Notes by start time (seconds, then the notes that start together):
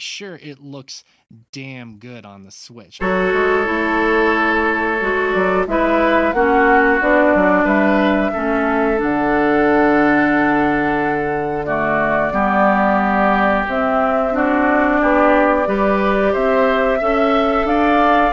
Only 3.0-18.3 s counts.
3.00 F#3 F#4 A4 C#5
3.33 G#3
3.64 A3 E4
5.00 G#3 F#4
5.32 F#3 D5
5.66 G#3 E4 B4 E5
6.32 A#3 C#4 F#4 F#5
7.00 B3 D4 D5
7.34 F#3
7.64 G3 B4 E5
8.32 A3 C#4 A4
8.96 D3 D4 F#5
11.65 A3 F#4 D5
12.32 G3 B3 G4
13.67 C4 E5
14.32 D4 F#4 D5
15.01 B3 G4
15.66 G3 G4 B4
16.32 C4 C5 E5
16.98 C#4 A4 E5
17.64 D4 D5 F5